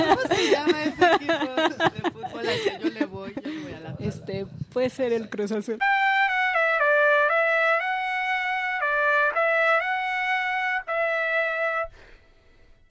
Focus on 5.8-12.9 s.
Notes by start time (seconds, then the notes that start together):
5.80 G5
6.29 F#5
6.54 E5
6.79 D5
7.29 E5
7.79 F#5
8.81 D5
9.35 E5
9.80 F#5
10.87 E5